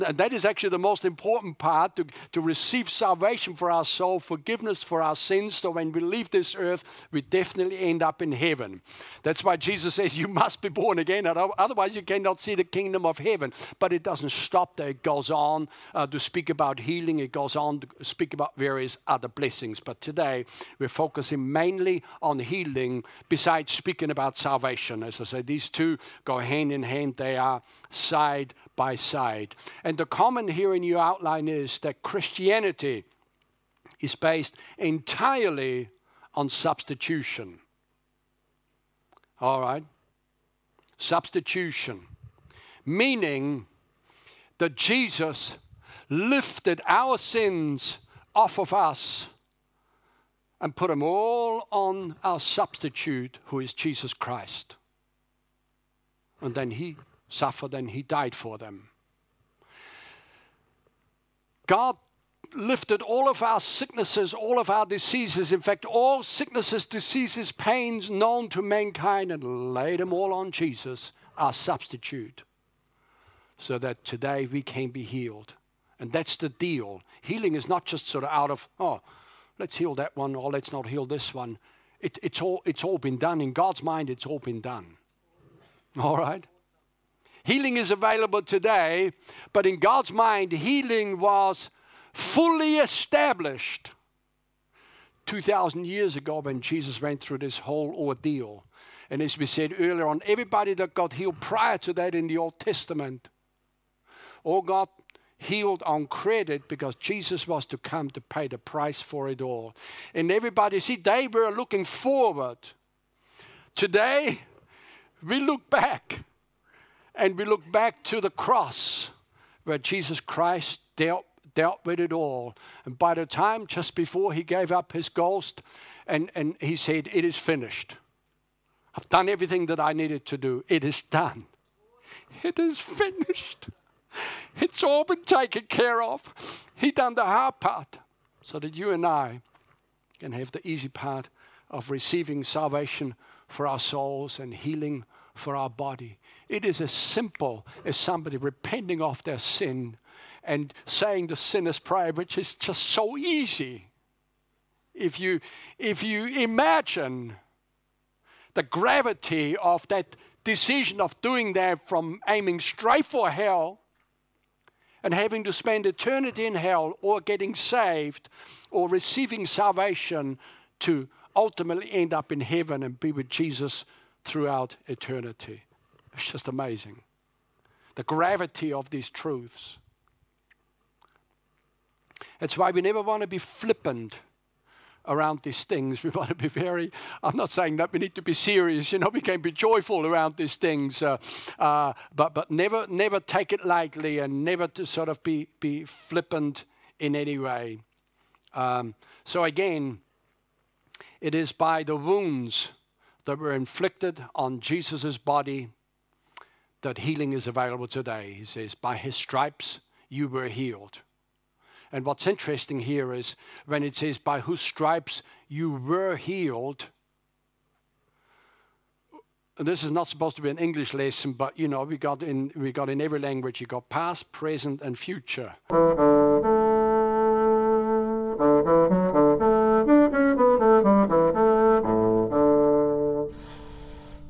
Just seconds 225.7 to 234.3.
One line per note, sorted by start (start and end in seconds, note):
225.70 225.94 E3
225.95 226.41 D3
226.41 228.37 A3
228.38 228.62 D3
228.64 228.88 E3
228.88 229.12 F#3
229.12 229.36 D3
229.39 229.85 A3
229.85 230.09 D4
230.11 230.36 C#4
230.36 230.58 B3
230.58 230.82 A3
230.82 231.07 G3
231.08 231.33 E3
231.33 231.82 A3
231.82 232.29 A2
232.29 233.27 D3